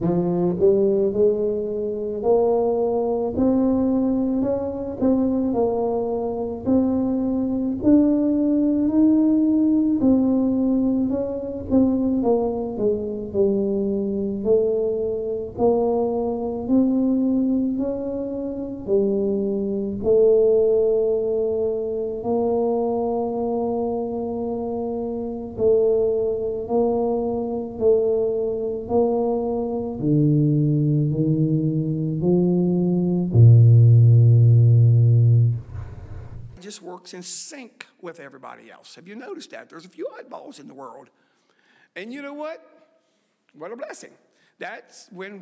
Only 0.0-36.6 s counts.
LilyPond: \new Staff \with { instrumentName = "tuba" } { \time 4/4 \tempo 4 = 54 f8 g8 gis4 ais4 c'4 | cis'8 c'8 ais4 c'4 d'4 | dis'4 c'4 cis'8 c'8 ais8 gis8 | g4 a4 ais4 c'4 |
cis'4 g4 a2 | ais2. a4 | ais4 a4 ais4 d4 | dis4 f4 ais,2 | }